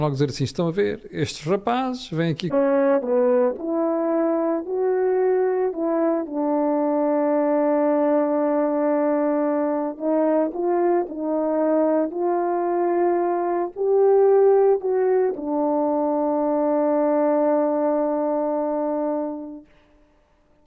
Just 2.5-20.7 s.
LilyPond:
\new Staff \with { instrumentName = "horn" } { \time 4/4 \tempo 4 = 112 cis'4 b4 e'2 | fis'2 e'4 d'4~ | d'1~ | d'2 dis'4 f'4 |
dis'2 f'2~ | f'4 g'2 fis'4 | d'1~ | d'1 | }